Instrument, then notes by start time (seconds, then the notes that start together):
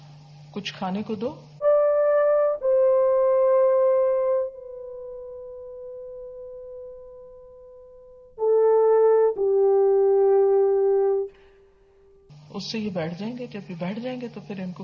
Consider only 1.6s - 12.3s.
horn
1.60 D5
2.61 C5
4.54 B4
8.37 A4
9.36 G4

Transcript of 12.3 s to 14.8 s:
اس سے یہ بیٹھ جائیں گے، جب یہ بیٹھ جائیں گے تو پھر ان کو